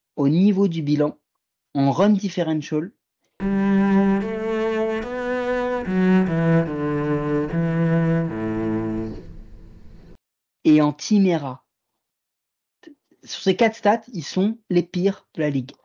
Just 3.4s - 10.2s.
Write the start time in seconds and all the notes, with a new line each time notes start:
3.40 G3
4.21 A3
5.03 B3
5.85 F#3
6.27 E3
6.66 D3
7.52 E3
8.28 A2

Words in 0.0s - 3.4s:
au niveau du bilan, en run differential